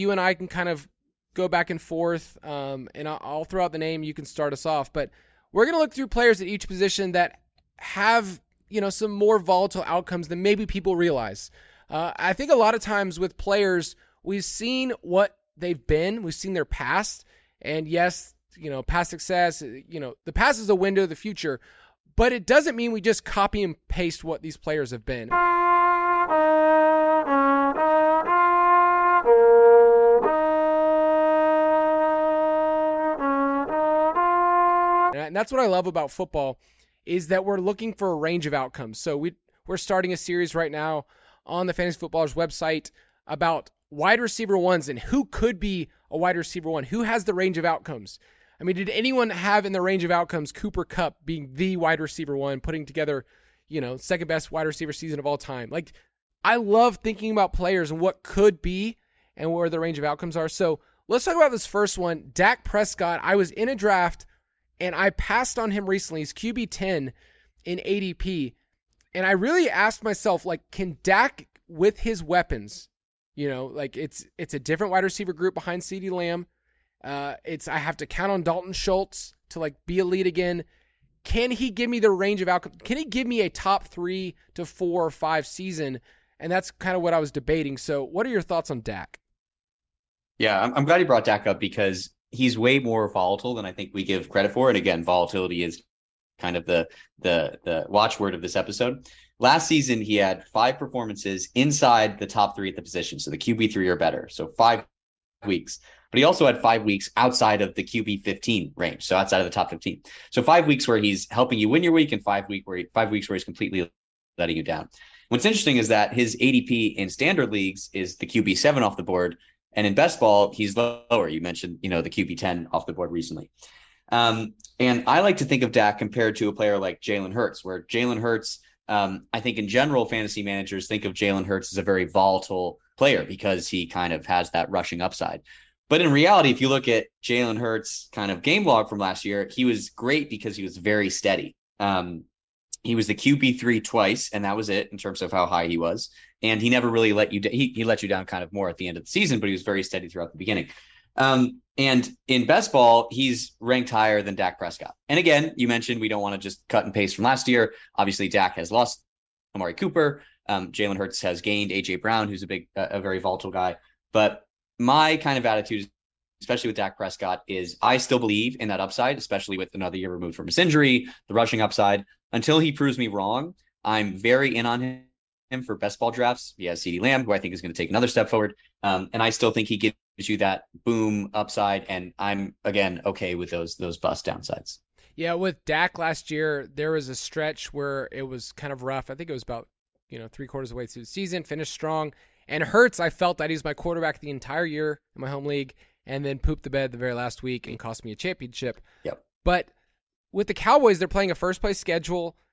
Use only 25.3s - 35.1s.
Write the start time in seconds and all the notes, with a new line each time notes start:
25.30 F4
26.28 D#4
27.26 C#4
27.76 D#4
28.25 F4
29.23 A#3
30.24 D#4
33.18 C#4
33.67 D#4
34.14 F4